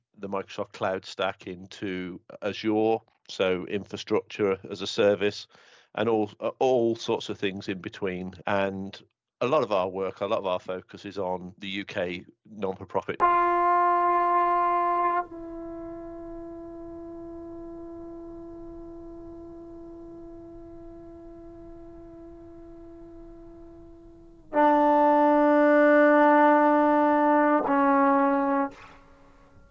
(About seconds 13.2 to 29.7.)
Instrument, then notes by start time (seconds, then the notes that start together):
trombone
13.20 F4
15.24 E4
24.53 D4
27.66 C#4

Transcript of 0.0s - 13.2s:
the Microsoft Cloud stack into Azure, so infrastructure as a service and all uh, all sorts of things in between. And a lot of our work, a lot of our focus is on the UK non-for-profit